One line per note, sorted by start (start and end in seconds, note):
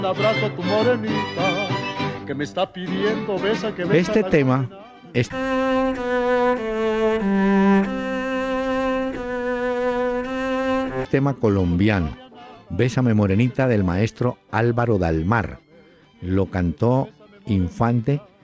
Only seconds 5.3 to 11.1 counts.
5.31 5.95 C4
5.96 6.57 B3
6.57 7.20 A3
7.20 7.84 G3
7.85 9.13 C4
9.16 10.25 B3
10.25 10.89 C4
10.89 11.05 C3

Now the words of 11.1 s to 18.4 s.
tema colombiano. Bésame Morenita del maestro Álvaro Dalmar. Lo cantó Infante